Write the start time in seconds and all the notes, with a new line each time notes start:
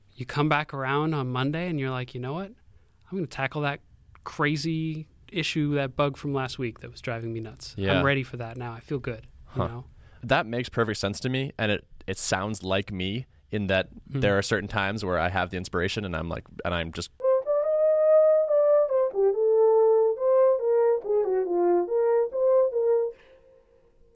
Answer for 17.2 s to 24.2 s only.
17.20 C5
17.45 D5
17.63 D#5
18.47 D5
18.89 C5
19.13 G4
19.33 A4
20.16 C5
20.59 A#4
21.04 G#4
21.24 F#4
21.45 F4
21.87 A#4
22.32 C5
22.72 A#4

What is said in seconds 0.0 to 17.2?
You come back around on Monday and you're like, you know what? I'm going to tackle that crazy issue, that bug from last week that was driving me nuts. Yeah. I'm ready for that now. I feel good. Huh. You know? That makes perfect sense to me, and it it sounds like me in that Hmm. there are certain times where I have the inspiration and I'm like and I'm just